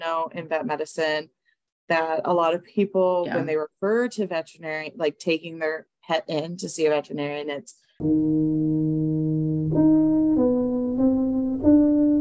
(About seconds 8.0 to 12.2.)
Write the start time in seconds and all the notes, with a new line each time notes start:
8.00 D#3
9.74 D#4
10.36 B3
10.97 C4
11.63 D4